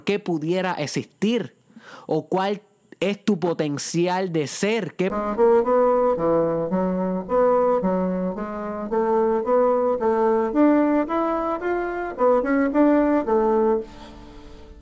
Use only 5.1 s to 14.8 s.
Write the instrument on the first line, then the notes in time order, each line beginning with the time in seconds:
bassoon
5.10 G#3
5.36 A#3
5.63 B3
6.16 E3
6.69 F#3
7.28 B3
7.81 F#3
8.35 G#3
8.90 A3
9.43 B3
9.99 A3
10.52 D4
11.07 E4
11.60 F4
12.17 B3
12.42 C#4
12.73 D4
13.25 A3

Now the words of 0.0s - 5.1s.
qué pudiera existir o cuál es tu potencial de ser, qué